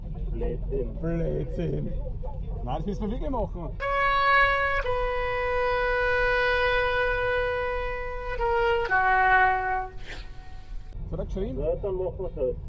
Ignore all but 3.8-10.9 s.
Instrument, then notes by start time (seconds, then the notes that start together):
oboe
3.80 C#5
4.84 B4
8.38 A#4
8.88 F#4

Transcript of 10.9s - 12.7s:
Das hat er geschrieben. Ja, dann machen wir es halt.